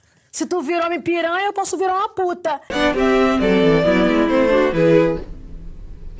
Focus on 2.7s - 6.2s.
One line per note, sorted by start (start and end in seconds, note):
2.70 2.94 B3
2.70 2.96 D4
2.70 2.93 D5
2.70 2.92 F#5
2.93 3.38 C4
2.93 3.82 C4
2.93 3.38 G4
2.93 3.39 E5
3.39 3.62 F#3
3.39 3.85 A4
3.39 4.28 D5
3.62 3.84 E3
3.82 4.07 F#3
3.82 4.27 B3
3.82 4.52 E4
4.07 4.29 G#3
4.28 4.72 A3
4.28 4.49 C4
4.28 4.73 C5
4.49 4.71 D4
4.49 4.74 F#4
4.72 5.16 E3
4.72 5.17 E4
4.72 5.19 G#4
4.72 5.18 B4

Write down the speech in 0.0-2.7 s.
Se tu virou homem piranha, eu posso virar uma puta.